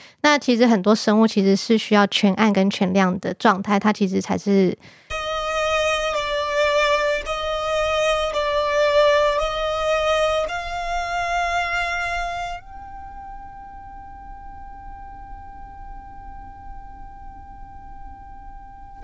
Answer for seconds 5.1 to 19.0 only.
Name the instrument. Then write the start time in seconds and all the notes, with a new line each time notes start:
violin
5.10 D#5
6.15 D5
7.25 D#5
8.33 D5
9.39 D#5
10.48 F5
12.60 G5